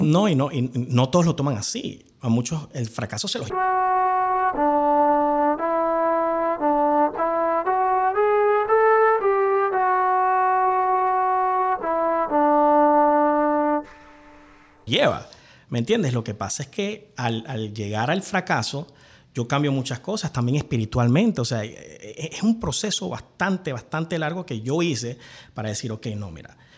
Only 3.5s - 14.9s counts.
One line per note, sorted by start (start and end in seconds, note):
3.50 4.53 F#4
4.55 5.58 D4
5.58 6.59 E4
6.59 7.11 D4
7.17 7.65 E4
7.65 8.14 F#4
8.14 8.66 G#4
8.68 9.19 A4
9.20 9.72 G4
9.72 11.79 F#4
11.81 12.28 E4
12.28 13.84 D4